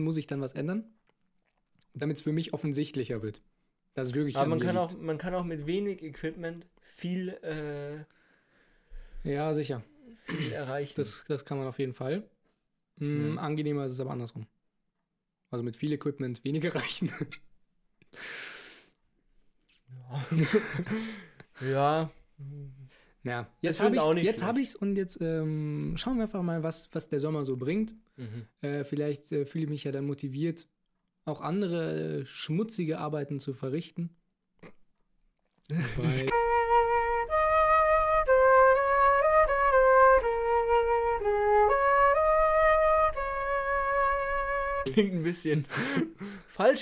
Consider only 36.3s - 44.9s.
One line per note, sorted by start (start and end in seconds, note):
36.30 37.26 A#4
37.28 38.26 D#5
38.26 38.75 C5
38.75 39.21 C#5
39.21 39.46 D#5
39.47 39.71 C#5
39.71 40.20 C5
40.22 41.19 A#4
41.20 41.69 G#4
41.69 42.13 C#5
42.13 43.11 D#5
43.15 44.85 C#5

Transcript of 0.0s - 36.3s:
muss ich dann was ändern, damit es für mich offensichtlicher wird. Dass es wirklich Aber an man kann, liegt. auch, man kann auch mit wenig Equipment viel, äh, Ja, sicher. viel erreichen. Das, das kann man auf jeden Fall. Ja. Angenehmer ist es aber andersrum. Also mit viel Equipment weniger reichen. ja, ja, jetzt wird habe ich nicht jetzt habe ich's und jetzt ähm, schauen wir einfach mal, was, was der Sommer so bringt. mhm. Äh, vielleicht äh, fühle ich mich ja dann motiviert, auch andere äh, schmutzige Arbeiten zu verrichten. das